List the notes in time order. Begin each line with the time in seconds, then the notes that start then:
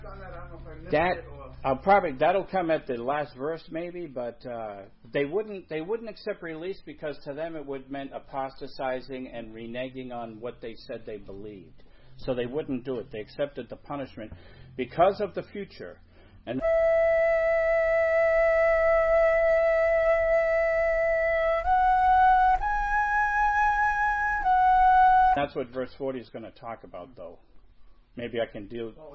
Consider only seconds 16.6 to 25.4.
16.60 E5
21.63 F#5
22.60 G#5
24.43 F#5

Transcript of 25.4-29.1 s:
that's what verse 40 is going to talk about, though. Maybe I can deal. Oh,